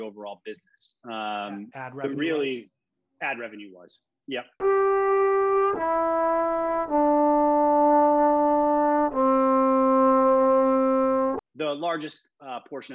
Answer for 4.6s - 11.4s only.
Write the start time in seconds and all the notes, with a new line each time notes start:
4.60 G4
5.76 E4
6.88 D4
9.11 C4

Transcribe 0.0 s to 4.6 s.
overall business. Um, ad revenue. Really, was. ad revenue was. Yep.